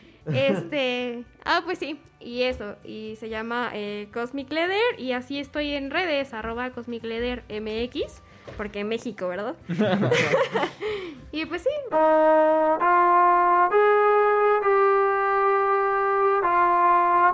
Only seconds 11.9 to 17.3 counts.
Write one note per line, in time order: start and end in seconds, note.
11.92 12.80 D#4
12.80 13.71 F4
13.71 14.61 G#4
14.61 16.42 G4
16.42 17.33 F4